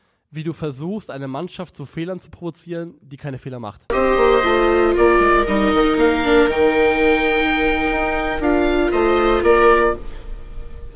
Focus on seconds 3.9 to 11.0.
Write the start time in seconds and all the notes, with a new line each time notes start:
3.90 C4 G4 C5 D#5
4.16 A#3
4.43 A3 F4
4.94 A#3 A#4 D5
5.19 G#3
5.45 G3 D#4 D#5
5.73 D#3
5.96 A#3 F5
6.24 D4
6.47 D#3 D#4 G5
7.91 D#4
8.39 D4 F4 F5
8.91 A3 C5 D#5
9.43 A#3 A#4 D5